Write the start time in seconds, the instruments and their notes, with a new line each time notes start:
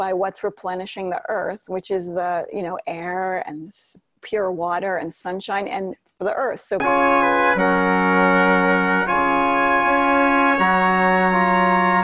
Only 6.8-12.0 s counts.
6.80 bassoon C#3, trombone F4, trumpet C#5 G#5
7.22 trumpet B4
7.54 bassoon F#3, trombone C#4, trumpet A#4 F#5
9.06 bassoon C#3, trombone F4, trumpet C#5 G#5
9.83 bassoon C#4
10.58 bassoon F#3, trombone F#4, trumpet A#5
11.32 trombone F4